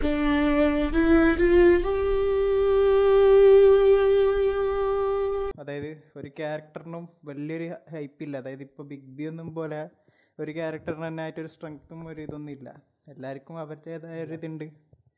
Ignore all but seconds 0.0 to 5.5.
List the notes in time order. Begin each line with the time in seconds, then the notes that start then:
0.02 D4
0.92 E4
1.37 F4
1.83 G4